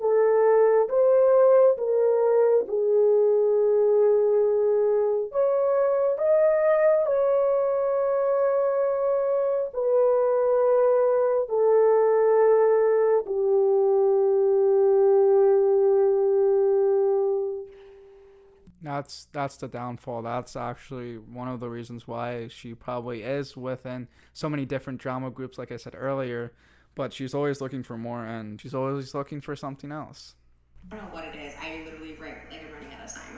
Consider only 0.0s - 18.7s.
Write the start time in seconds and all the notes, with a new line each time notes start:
0.00 A4
0.89 C5
1.77 A#4
2.68 G#4
5.31 C#5
6.18 D#5
7.05 C#5
9.73 B4
11.48 A4
13.26 G4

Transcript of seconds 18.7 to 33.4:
That's that's the downfall. That's actually one of the reasons why she probably is within so many different drama groups, like I said earlier. But she's always looking for more, and she's always looking for something else. I don't know what it is. I literally right like I'm running time.